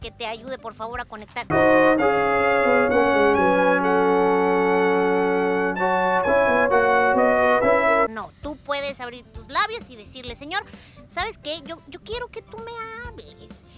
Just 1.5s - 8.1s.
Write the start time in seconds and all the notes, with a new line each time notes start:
1.50 D#4 F#4 C5 D#5
1.97 C#4 G#4 C#5 F5
2.64 B3
2.90 A#3 C#4 F#5
3.13 G#3
3.34 F#3 B4 G#5
3.81 A4 F#5
5.75 F#4 C#5 A5
6.22 C#4 E4 G#5
6.47 B3
6.70 A#3 F#4 F#5
7.14 B3 D#5
7.39 B4
7.61 C#4 E4 E5
7.87 A#4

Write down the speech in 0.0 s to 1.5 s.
que te ayude por favor a conectar.